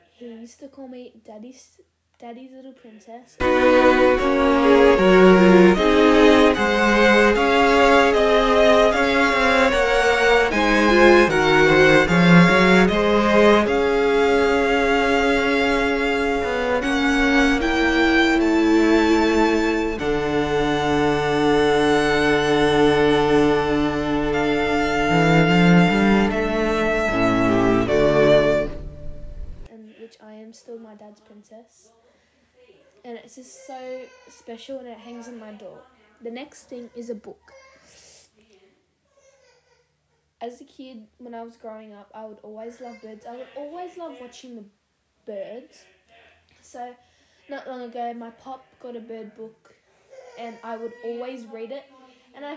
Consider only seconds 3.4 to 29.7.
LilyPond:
<<
  \new Staff \with { instrumentName = "violin" } { \time 4/4 \tempo 4 = 76 b'4 cis''2 dis''4 | fis''4 f''4 dis''4 f''4 | fis''4 gis''4 fis''4 f''4 | dis''4 f''2.~ |
f''4 fis''4 g''4 a''4~ | a''4 fis''2.~ | fis''2~ fis''8 f''4.~ | f''4 e''2 d''4 | }
  \new Staff \with { instrumentName = "violin" } { \time 4/4 fis'4. gis'8 ais'4 gis'4 | c''4 cis''4 dis''4 cis''4~ | cis''4 c''4 ais'8 c''8 cis''4 | c''4 cis''2.~ |
cis''1~ | cis''4 a'2.~ | a'1~ | a'2~ a'8 g'8 fis'4 | }
  \new Staff \with { instrumentName = "viola" } { \time 4/4 dis'4 cis'4 fis'8 f'8 dis'4 | gis'1 | ais'4 dis'8 f'8 fis'4 gis'4~ | gis'1~ |
gis'4 cis'4 e'2~ | e'4 d'2.~ | d'1~ | d'2 cis'4 a4 | }
  \new Staff \with { instrumentName = "cello" } { \time 4/4 b4 ais4 fis4 c'4 | gis4 cis'4 c'4 cis'8 c'8 | ais4 gis4 dis4 f8 fis8 | gis4 cis'2.~ |
cis'8 b8 ais2 a4~ | a4 d2.~ | d2.~ d8 e8 | f8 g8 a4 a,4 d4 | }
>>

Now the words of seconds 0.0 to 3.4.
He used to call me Daddy's Daddy's little princess